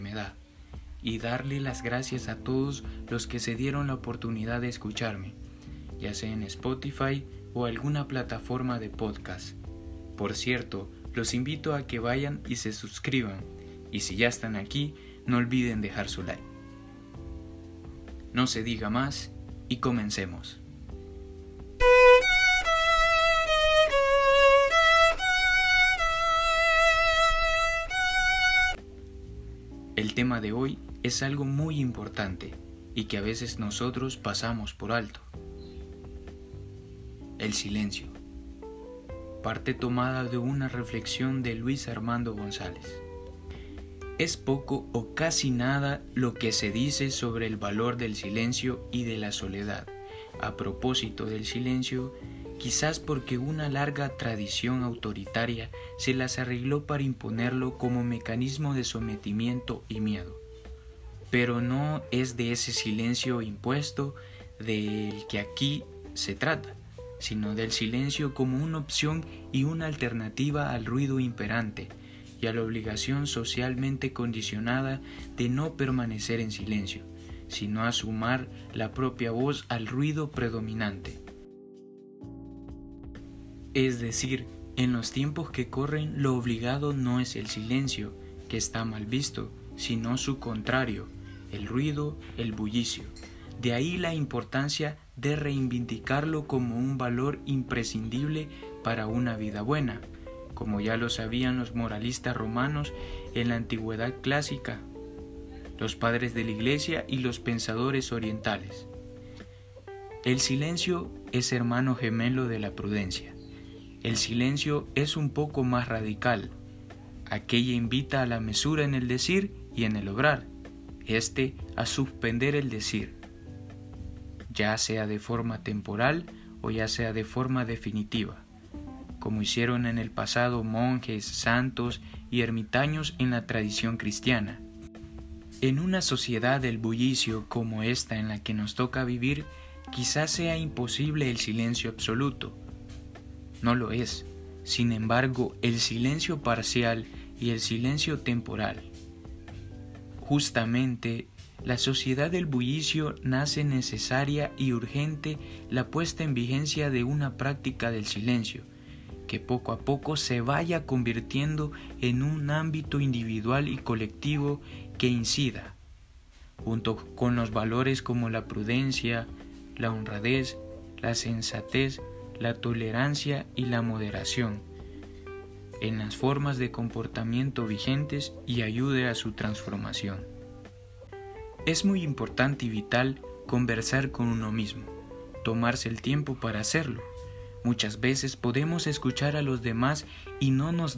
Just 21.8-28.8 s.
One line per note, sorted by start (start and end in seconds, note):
21.80 22.21 B4
22.21 22.63 F#5
22.64 23.46 E5
23.46 23.88 D#5
23.90 24.70 C#5
24.70 25.12 E5
25.19 25.97 F#5
25.97 27.86 E5
27.90 28.73 F#5